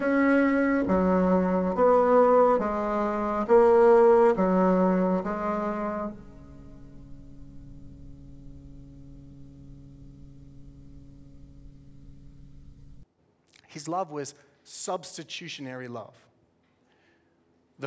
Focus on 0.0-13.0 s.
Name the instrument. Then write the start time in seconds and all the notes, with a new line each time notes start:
bassoon
0.00 C#4
0.88 F#3
1.75 B3
2.58 G#3
3.47 A#3
4.36 F#3
5.23 G#3
6.10 C#3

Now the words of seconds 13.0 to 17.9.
His love was substitutionary love. The